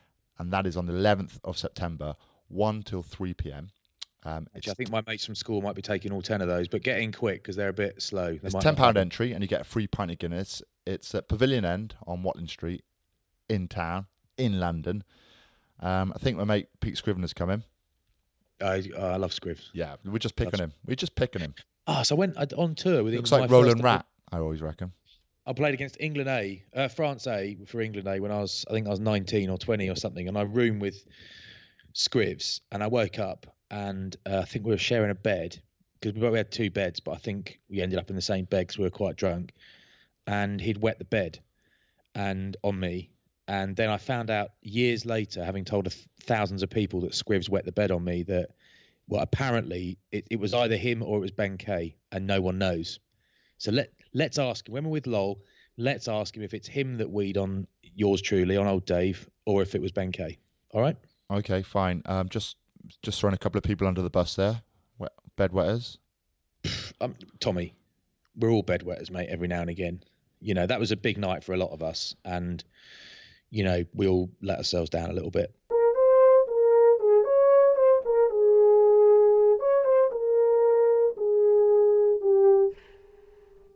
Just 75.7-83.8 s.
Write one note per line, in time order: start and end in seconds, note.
75.70 75.94 A#4
75.94 76.46 C5
76.47 76.99 A#4
76.99 77.24 G#4
77.24 77.75 C#5
77.75 78.01 C5
78.05 78.29 A#4
78.29 79.59 G#4
79.59 79.84 C#5
79.84 80.10 C5
80.11 81.15 A#4
81.17 82.21 G#4
82.21 82.73 G4